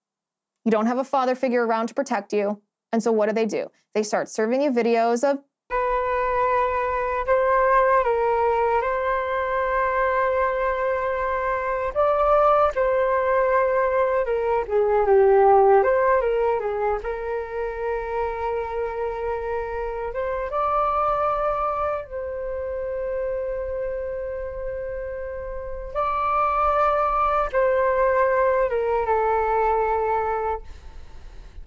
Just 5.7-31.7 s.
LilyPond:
\new Staff \with { instrumentName = "flute" } { \time 4/4 \tempo 4 = 77 b'2 c''4 ais'4 | c''1 | d''4 c''2 ais'8 gis'8 | g'4 c''8 ais'8 gis'8 ais'4.~ |
ais'2~ ais'8 c''8 d''4~ | d''4 c''2.~ | c''2 d''2 | c''4. ais'8 a'2 | }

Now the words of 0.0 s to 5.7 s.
You don't have a father figure around to protect you. And so what do they do? They start serving you videos of